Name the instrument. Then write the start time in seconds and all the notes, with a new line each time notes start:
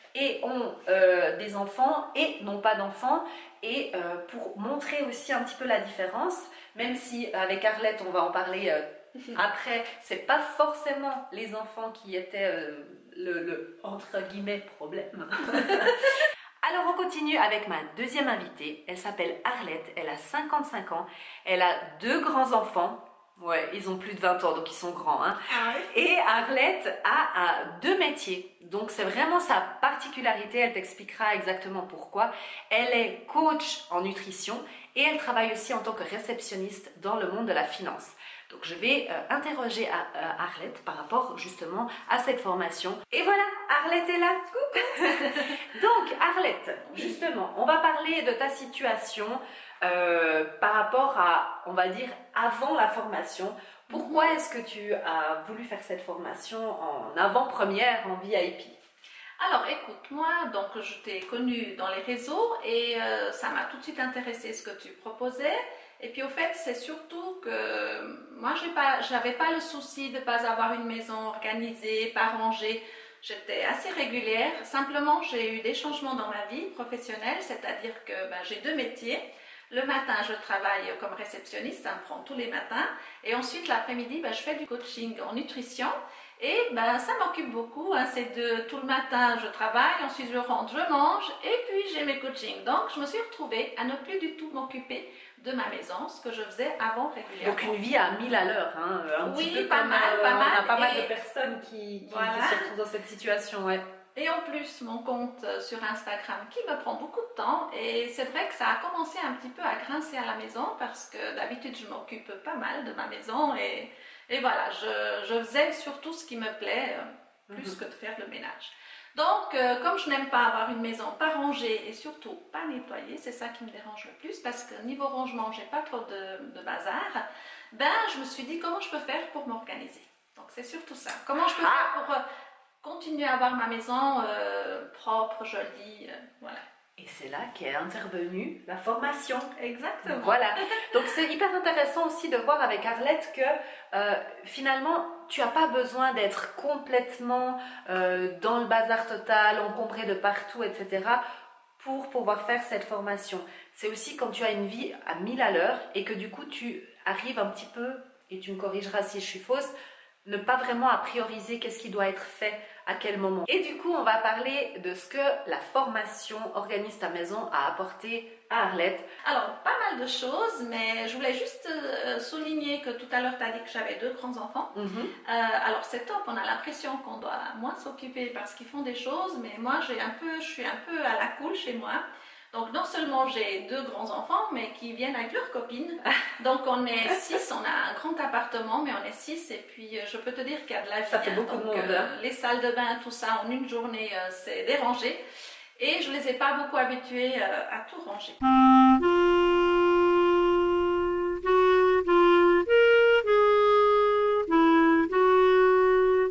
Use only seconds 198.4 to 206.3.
clarinet
198.41 C4
198.99 F4
201.42 F#4
202.04 F4
202.66 A#4
203.24 G#4
204.47 E4
205.09 F#4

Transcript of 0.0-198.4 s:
et ont euh, des enfants et n'ont pas d'enfants. Et euh, pour montrer aussi un petit peu la différence, même si avec Arlette, on va en parler euh, après, c'est pas forcément les enfants qui étaient le, le, entre guillemets problème. Alors on continue avec ma deuxième invitée. Elle s'appelle Arlette, elle a 55 ans, elle a deux grands-enfants Ouais, ils ont plus de 20 ans, donc ils sont grands. Hein. Ah et Arlette a, deux métiers. Donc c'est vraiment sa particularité, elle t'expliquera exactement pourquoi. Elle est coach en nutrition et elle travaille aussi en tant que réceptionniste dans le monde de la finance. Donc je vais euh, interroger euh, Arlette par rapport justement à cette formation. Et voilà, Arlette est là. Donc Arlette, justement, on va parler de ta situation euh, par rapport à, on va dire, avant la formation. Pourquoi est-ce que tu as voulu faire cette formation en avant-première, en VIP alors écoute, moi, donc je t'ai connu dans les réseaux et euh, ça m'a tout de suite intéressé ce que tu proposais. Et puis au fait, c'est surtout que moi, je n'avais pas, pas le souci de ne pas avoir une maison organisée, pas rangée. J'étais assez régulière. Simplement, j'ai eu des changements dans ma vie professionnelle, c'est-à-dire que ben, j'ai deux métiers. Le matin, je travaille comme réceptionniste, ça me prend tous les matins. Et ensuite, l'après-midi, ben, je fais du coaching en nutrition. Et ben, ça m'occupe beaucoup. Hein. C'est de tout le matin, je travaille, ensuite je rentre, je mange, et puis j'ai mes coachings. Donc, je me suis retrouvée à ne plus du tout m'occuper de ma maison, ce que je faisais avant régulièrement. Donc une vie à 1000 à l'heure, hein, un oui, petit peu pas comme, mal, euh, pas mal. On a pas mal Et- de personnes qui, qui, Voilà. qui se retrouvent dans cette situation, ouais. Et en plus, mon compte euh, sur Instagram qui me prend beaucoup de temps. Et c'est vrai que ça a commencé un petit peu à grincer à la maison parce que d'habitude, je m'occupe pas mal de ma maison. Et, et voilà, je, je faisais surtout ce qui me plaît euh, plus Mhm. que de faire le ménage. Donc, euh, comme je n'aime pas avoir une maison pas rangée et surtout pas nettoyée, c'est ça qui me dérange le plus parce que niveau rangement, j'ai pas trop de, de bazar. Ben, je me suis dit comment je peux faire pour m'organiser? Donc, c'est surtout ça. Comment je peux Ah. faire pour continuer à avoir ma maison euh, propre, jolie, euh, voilà. Et c'est là qu'est intervenue la formation. Exactement. Voilà. Donc c'est hyper intéressant aussi de voir avec Arlette que euh, finalement tu n'as pas besoin d'être complètement dans le bazar total, encombré de partout, etc. pour pouvoir faire cette formation. C'est aussi quand tu as une vie à 1000 à l'heure et que du coup tu arrives un petit peu, et tu me corrigeras si je suis fausse, ne pas vraiment à prioriser qu'est-ce qui doit être fait à quel moment. Et du coup, on va parler de ce que la formation Organise ta maison a apporté à Arlette. Alors, pas mal de choses, mais je voulais juste euh, souligner que tout à l'heure, tu as dit que j'avais deux grands-enfants. Mhm. Euh, alors, c'est top, on a l'impression qu'on doit moins s'occuper parce qu'ils font des choses, mais moi, j'ai un peu, je suis un peu à la cool chez moi. Donc, non seulement j'ai deux grands-enfants, mais qui viennent avec leurs copines. Donc, on est six, on a un grand appartement, mais on est six. Et puis, euh, je peux te dire qu'il y a de la vie. Ça fait hein. beaucoup de Donc, monde, euh, hein. les salles de bain, tout ça, en une journée, euh, c'est dérangé. Et je les ai pas beaucoup habitués euh, à tout ranger.